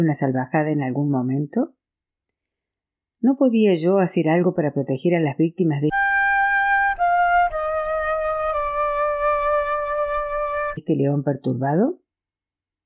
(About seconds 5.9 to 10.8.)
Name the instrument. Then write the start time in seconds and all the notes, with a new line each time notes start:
flute
5.90 G5
6.97 F5
7.50 D#5
8.53 D5